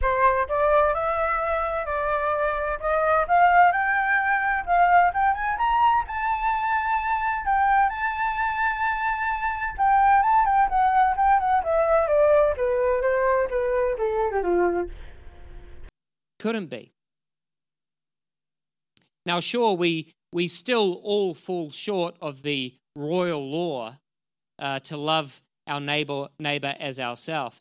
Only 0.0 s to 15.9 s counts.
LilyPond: \new Staff \with { instrumentName = "flute" } { \time 4/4 \tempo 4 = 129 c''4 d''4 e''2 | d''2 dis''4 f''4 | g''2 f''4 g''8 gis''8 | ais''4 a''2. |
g''4 a''2.~ | a''4 g''4 a''8 g''8 fis''4 | g''8 fis''8 e''4 d''4 b'4 | c''4 b'4 a'8. g'16 f'4 | }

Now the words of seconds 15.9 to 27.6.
Couldn't be. Now, sure, we, we still all fall short of the royal law uh, to love our neighbor, neighbor as ourselves.